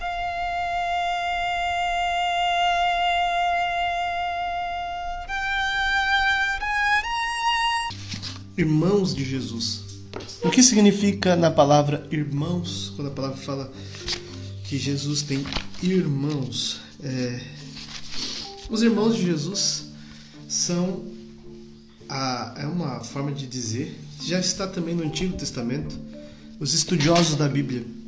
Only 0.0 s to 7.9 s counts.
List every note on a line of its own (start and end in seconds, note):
0.00 5.27 F5
5.27 6.59 G5
6.60 7.03 G#5
7.03 7.90 A#5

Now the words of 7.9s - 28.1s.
Irmãos de Jesus. O que significa na palavra irmãos, quando a palavra fala que Jesus tem irmãos? É, os irmãos de Jesus são a, é uma forma de dizer, já está também no Antigo Testamento. Os estudiosos da Bíblia,